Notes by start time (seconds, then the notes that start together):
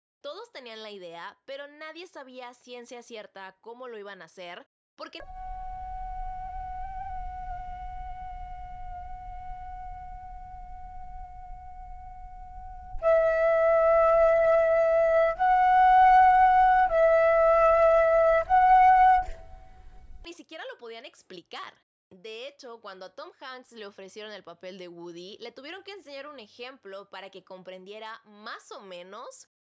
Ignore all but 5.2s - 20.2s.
5.20 F#5
13.01 E5
15.34 F#5
16.88 E5
18.46 F#5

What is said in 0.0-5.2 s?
todos tenían la idea, pero nadie sabía ciencia cierta cómo lo iban a hacer, porque